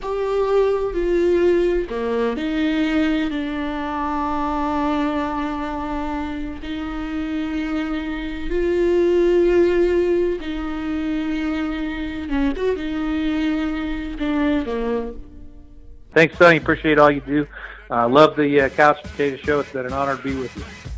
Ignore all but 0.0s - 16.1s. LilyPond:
\new Staff \with { instrumentName = "viola" } { \time 4/4 \tempo 4 = 127 g'2 f'2 | ais4 dis'2 d'4~ | d'1~ | d'2 dis'2~ |
dis'2 f'2~ | f'2 dis'2~ | dis'2 cis'8 fis'8 dis'4~ | dis'2 d'4 ais4 | }